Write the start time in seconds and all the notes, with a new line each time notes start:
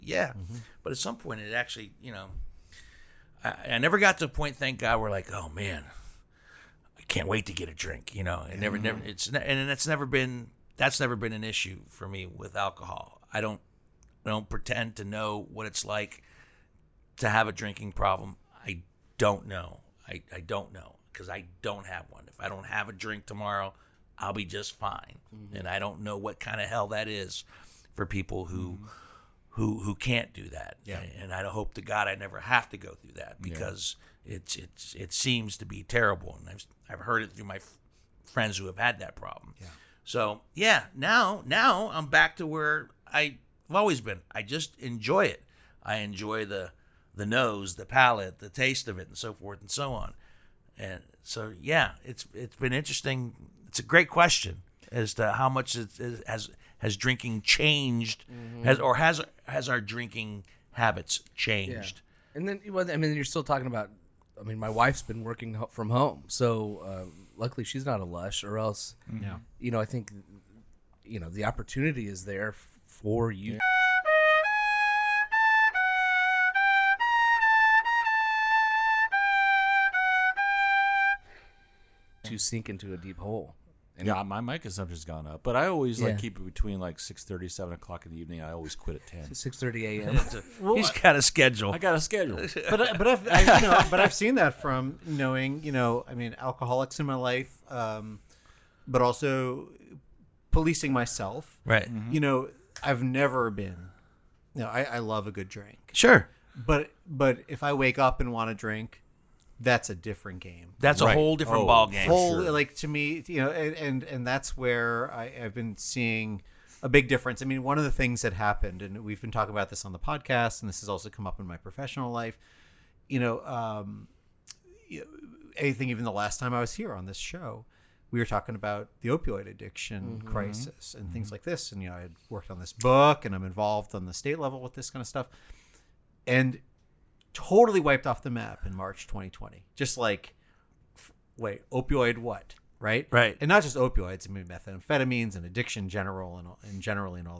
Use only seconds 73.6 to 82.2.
73.60 F#5
74.04 D#5
74.43 G#5
75.31 A5
75.73 F#5
76.54 G5
76.99 A#5
77.40 A5
77.84 A#5
78.04 A5
79.11 G5
79.92 F#5
80.36 G5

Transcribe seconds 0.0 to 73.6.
Yeah, mm-hmm. but at some point it actually you know, I, I never got to a point. Thank God, we're like, oh man, I can't wait to get a drink. You know, it never never mm-hmm. it's ne- and it's never been that's never been an issue for me with alcohol. I don't I don't pretend to know what it's like to have a drinking problem. I don't know. I, I don't know because I don't have one. If I don't have a drink tomorrow, I'll be just fine. Mm-hmm. And I don't know what kind of hell that is for people who mm-hmm. who who can't do that. Yeah. And I hope to God I never have to go through that because it's it's it seems to be terrible, and I've I've heard it through my f- friends who have had that problem. Yeah. So yeah, now now I'm back to where I've always been. I just enjoy it. I enjoy the the nose, the palate, the taste of it, and so forth and so on. And so, yeah, it's it's been interesting. It's a great question as to how much it, it has has drinking changed, has or has has our drinking habits changed? And then, well, I mean, you're still talking about. I mean, my wife's been working from home, so uh, luckily she's not a lush, or else, Yeah. you know, I think, you know, the opportunity is there for you Yeah.